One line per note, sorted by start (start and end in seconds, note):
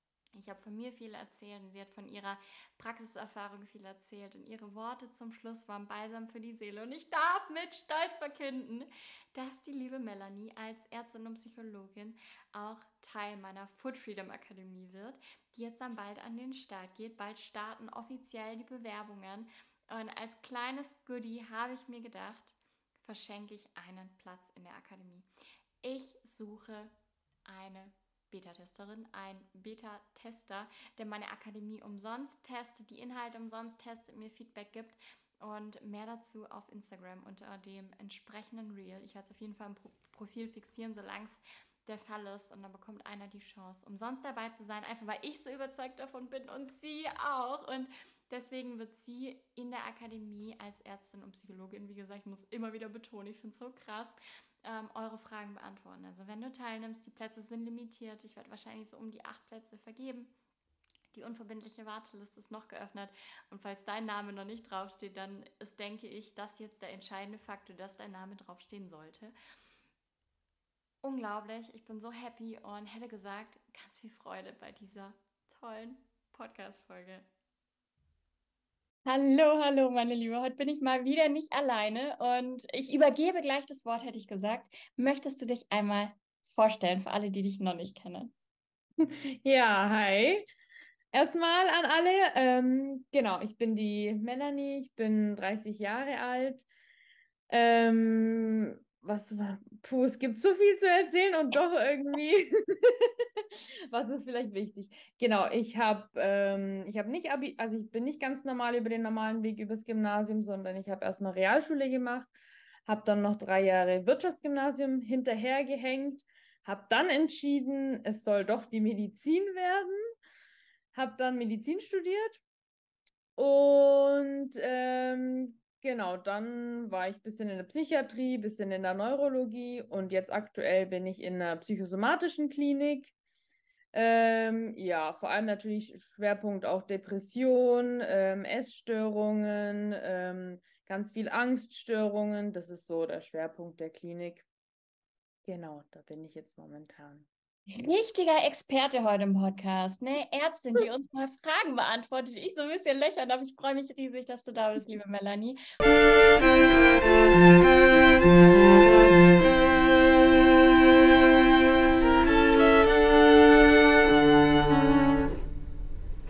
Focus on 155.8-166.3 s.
155.80 156.39 D4
155.80 156.41 D4
155.80 156.40 A4
155.80 156.40 F5
156.39 156.69 C4
156.39 157.01 E4
156.39 161.96 C5
156.39 157.00 G5
156.72 157.02 A#3
157.01 157.32 A3
157.01 157.92 F4
157.01 157.61 A5
157.33 157.61 F3
157.61 158.21 C4
157.61 158.20 G5
157.92 158.20 E4
158.20 158.53 F3
158.20 159.40 F4
158.20 159.40 A5
158.53 158.83 G3
158.83 159.09 A3
159.09 159.39 F3
159.40 162.25 C4
159.40 162.85 E4
159.40 162.25 G5
162.01 162.27 A#4
162.25 162.85 C#4
162.25 165.27 A4
162.25 162.55 A5
162.59 162.86 E5
162.85 164.05 D4
162.85 164.68 D4
162.85 165.26 F#5
164.10 165.30 D3
164.68 165.28 C#4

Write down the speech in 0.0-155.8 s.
Ich habe von mir viel erzählt und sie hat von ihrer Praxiserfahrung viel erzählt und ihre Worte zum Schluss waren balsam für die Seele. Und ich darf mit Stolz verkünden, dass die liebe Melanie als Ärztin und Psychologin auch Teil meiner Food Freedom Akademie wird, die jetzt dann bald an den Start geht. Bald starten offiziell die Bewerbungen. Und als kleines Goodie habe ich mir gedacht, verschenke ich einen Platz in der Akademie. Ich suche eine Beta-Testerin, ein Beta-Tester, der meine Akademie umsonst testet, die Inhalte umsonst testet, mir Feedback gibt und mehr dazu auf Instagram unter dem entsprechenden Reel. Ich werde es auf jeden Fall im Pro Profil fixieren, solange es der Fall ist und dann bekommt einer die Chance, umsonst dabei zu sein, einfach weil ich so überzeugt davon bin und sie auch und deswegen wird sie in der Akademie als Ärztin und Psychologin, wie gesagt, ich muss immer wieder betonen, ich finde es so krass, ähm, eure Fragen beantworten. Also wenn du teilnimmst, die Plätze sind limitiert. Ich werde wahrscheinlich so um die acht Plätze vergeben. Die unverbindliche Warteliste ist noch geöffnet. Und falls dein Name noch nicht draufsteht, dann ist, denke ich, das jetzt der entscheidende Faktor, dass dein Name draufstehen sollte. Unglaublich, ich bin so happy und hätte gesagt, ganz viel Freude bei dieser tollen Podcast-Folge. Hallo, hallo, meine Liebe. Heute bin ich mal wieder nicht alleine und ich übergebe gleich das Wort, hätte ich gesagt. Möchtest du dich einmal vorstellen für alle, die dich noch nicht kennen? Ja, hi. Erstmal an alle. Ähm, genau, ich bin die Melanie, ich bin 30 Jahre alt. Ähm, was war, puh, es gibt so viel zu erzählen und doch irgendwie, was ist vielleicht wichtig? Genau, ich habe ähm, ich nicht Abi, also ich bin nicht ganz normal über den normalen Weg übers Gymnasium, sondern ich habe erstmal Realschule gemacht, habe dann noch drei Jahre Wirtschaftsgymnasium hinterhergehängt, habe dann entschieden, es soll doch die Medizin werden, habe dann Medizin studiert und ähm, Genau, dann war ich ein bisschen in der Psychiatrie, ein bisschen in der Neurologie und jetzt aktuell bin ich in einer psychosomatischen Klinik. Ähm, ja, vor allem natürlich Schwerpunkt auch Depression, ähm, Essstörungen, ähm, ganz viel Angststörungen. Das ist so der Schwerpunkt der Klinik. Genau, da bin ich jetzt momentan. Richtiger Experte heute im Podcast, ne? Ärztin, die uns mal Fragen beantwortet. Ich so ein bisschen lächeln darf. Ich freue mich riesig, dass du da bist, liebe Melanie.